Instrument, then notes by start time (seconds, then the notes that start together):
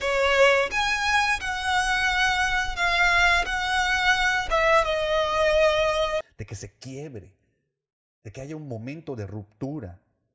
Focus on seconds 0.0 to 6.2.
violin
0.01 C#5
0.71 G#5
1.40 F#5
2.76 F5
3.45 F#5
4.50 E5
4.84 D#5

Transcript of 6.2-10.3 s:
de que se quiebre, de que haya un momento de ruptura,